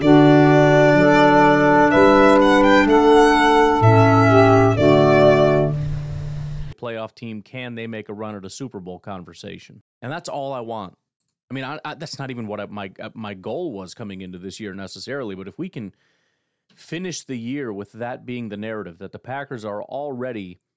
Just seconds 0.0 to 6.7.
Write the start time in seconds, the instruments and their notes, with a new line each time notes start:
0.00 tuba D3, clarinet D4, saxophone F#4, violin D5
0.94 tuba F#3, saxophone A4
1.90 tuba G3, saxophone B4, violin E5
2.41 violin F#5
2.62 violin G5
2.86 tuba A3, saxophone A4, violin F#5
3.80 tuba A2, clarinet C#4, violin E5
4.27 saxophone G4
4.76 tuba D3, clarinet A3, saxophone F#4, violin D5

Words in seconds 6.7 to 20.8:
playoff team. Can they make a run at a super bowl conversation? And that's all i want. I mean I, I, that's not even what I, my uh, my goal was coming into this year necessarily but if we can finish the year with that being the narrative that the packers are already